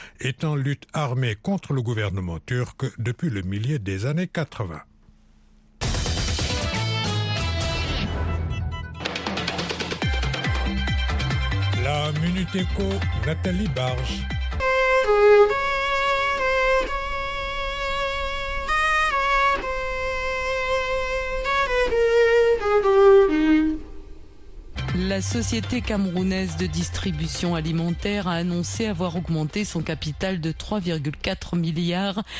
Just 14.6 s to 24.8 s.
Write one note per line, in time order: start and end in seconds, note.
14.60 15.04 C5
15.04 15.49 G#4
15.49 16.38 C#5
16.38 16.84 C5
16.87 18.68 C#5
18.68 19.10 D#5
19.10 19.56 C#5
19.62 21.45 C5
21.45 21.66 C#5
21.66 21.89 B4
21.90 22.59 A#4
22.60 22.83 G#4
22.83 23.28 G4
23.28 23.74 D#4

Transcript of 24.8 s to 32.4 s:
La société camerounaise de distribution alimentaire a annoncé avoir augmenté son capital de 3,4 milliards